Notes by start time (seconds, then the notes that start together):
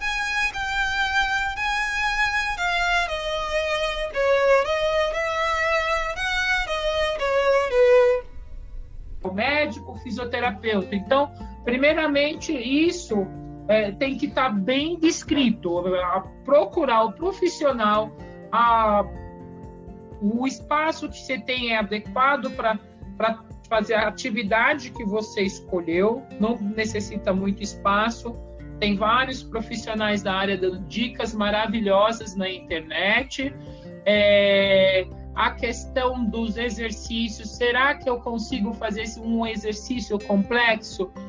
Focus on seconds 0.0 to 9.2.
0.00 G#5
0.53 G5
1.56 G#5
2.57 F5
3.08 D#5
4.14 C#5
4.65 D#5
5.13 E5
6.15 F#5
6.66 D#5
7.19 C#5
7.70 B4